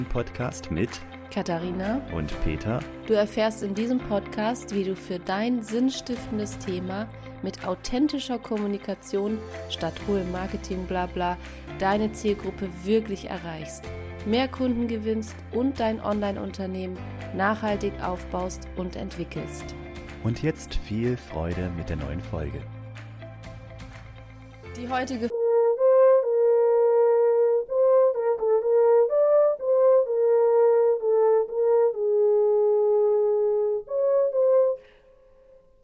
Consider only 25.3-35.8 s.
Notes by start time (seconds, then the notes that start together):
25.30 A#4
25.77 C5
26.23 A#4
27.68 C5
28.14 A#4
28.38 A4
28.62 A#4
29.09 D5
29.59 C5
30.06 A#4
31.00 A4
31.48 A#4
31.93 G#4
33.87 C#5
34.32 C5